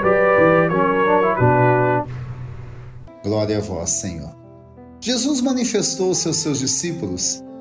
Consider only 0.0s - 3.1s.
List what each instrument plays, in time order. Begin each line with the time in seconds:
0.00 tuba F#3, trombone G4, horn B4, trumpet D5
0.37 tuba E3
0.68 tuba F#3, trombone C#4, horn A#4, trumpet C#5
1.06 trombone D4
1.22 trombone E4
1.35 tuba B2, trombone D4, horn F#4, trumpet B4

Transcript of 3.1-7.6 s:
Glória a vós, Senhor. Jesus manifestou-se aos seus discípulos